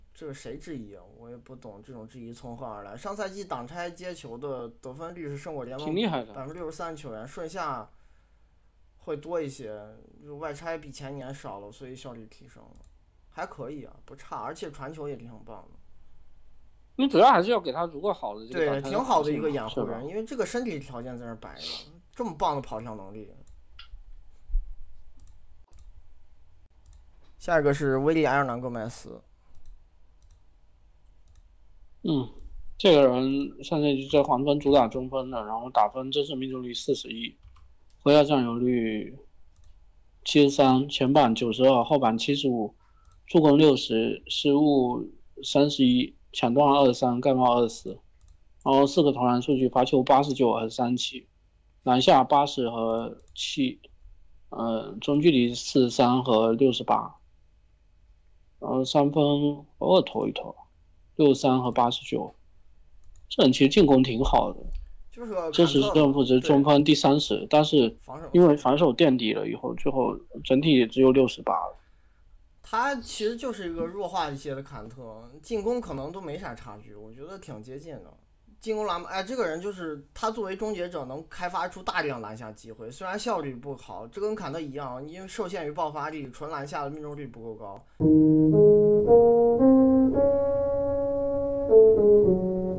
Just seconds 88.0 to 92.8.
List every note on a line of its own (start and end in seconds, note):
88.00 88.51 D#3
88.51 89.05 G#3
89.07 89.58 A#3
89.58 90.11 C4
90.13 91.69 C#4
91.69 91.95 A3
91.96 92.23 G#3
92.24 92.77 F#3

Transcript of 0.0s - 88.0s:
这个谁质疑啊？我也不懂这种质疑从何而来。上赛季挡拆接球的得分率是胜过联盟挺厉害的百分之六十三球员，顺下会多一些，就外拆比前年少了，所以效率提升了，还可以啊，不差，而且传球也挺棒的。你主要还是要给他足够好的这个对，挺好的一个掩护人，因为这个身体条件在那摆着，这么棒的跑跳能力。下一个是威利埃尔南戈麦斯，嗯，这个人上赛季在黄蜂主打中锋的，然后打分真实命中率四十一，回合占有率七十三，前板九十二，后板七十五，助攻六十，失误三十一，抢断二十三，盖帽二十四，然后四个投篮数据，罚球八十九和三七，篮下八十和七，呃，中距离四十三和六十八，然后三分偶尔投一投。六三和八十九，这人其实进攻挺好的，就是个真实坎特正负值中锋第三十，但是防守，因为防守垫底了以后，最后整体也只有六十八了。他其实就是一个弱化一些的坎特，进攻可能都没啥差距，我觉得挺接近的。进攻篮板，哎，这个人就是他作为终结者能开发出大量篮下机会，虽然效率不好，这跟坎特一样，因为受限于爆发力，纯篮下的命中率不够高。